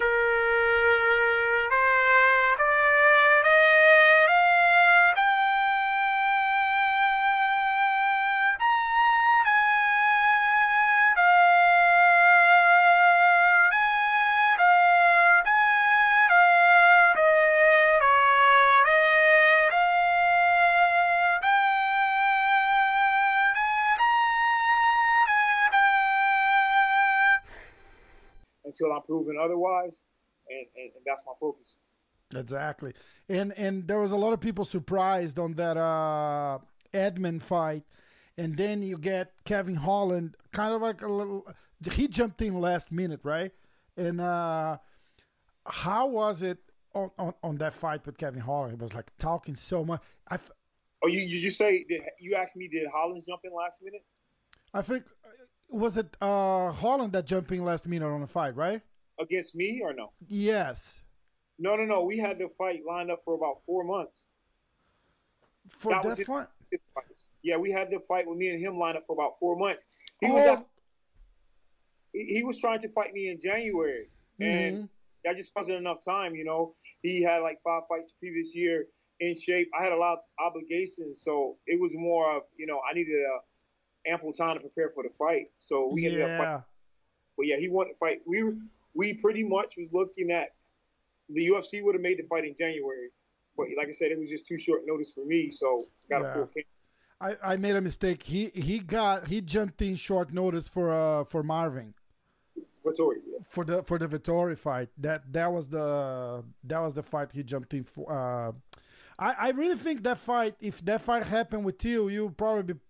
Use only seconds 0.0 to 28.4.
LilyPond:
\new Staff \with { instrumentName = "trumpet" } { \time 4/4 \tempo 4 = 70 ais'2 c''4 d''4 | dis''4 f''4 g''2~ | g''2 ais''4 gis''4~ | gis''4 f''2. |
gis''4 f''4 gis''4 f''4 | dis''4 cis''4 dis''4 f''4~ | f''4 g''2~ g''8 gis''8 | ais''4. gis''8 g''2 | }